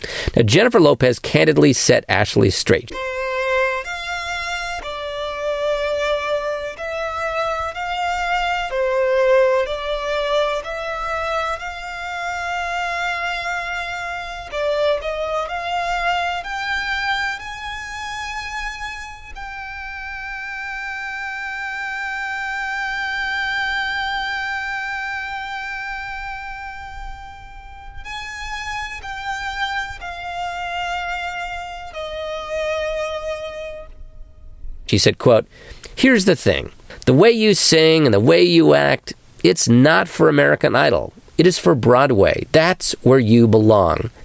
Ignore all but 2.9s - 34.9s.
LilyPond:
\new Staff \with { instrumentName = "violin" } { \time 4/4 \tempo 4 = 62 c''4 f''4 d''2 | e''4 f''4 c''4 d''4 | e''4 f''2. | d''8 dis''8 f''4 g''4 gis''4~ |
gis''4 g''2.~ | g''1~ | g''2 gis''4 g''4 | f''2 dis''2 | }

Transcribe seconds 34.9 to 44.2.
She said, quote, Here's the thing. The way you sing and the way you act, it's not for American Idol. It is for Broadway. That's where you belong.